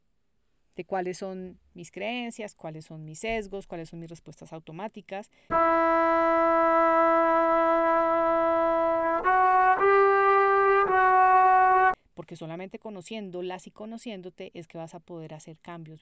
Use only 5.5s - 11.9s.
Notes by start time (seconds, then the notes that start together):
5.50 E4
9.24 F#4
9.79 G4
10.86 F#4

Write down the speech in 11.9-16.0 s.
porque solamente conociéndolas y conociéndote es que vas a poder hacer cambios.